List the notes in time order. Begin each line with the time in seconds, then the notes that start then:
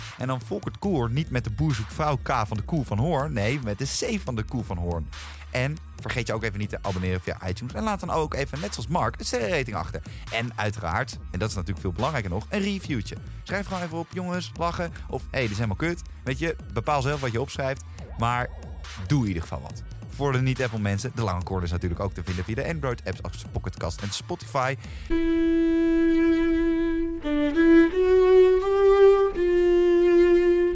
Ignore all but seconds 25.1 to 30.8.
25.10 E4
27.23 D4
27.54 E4
27.92 F#4
28.61 G4
29.36 F4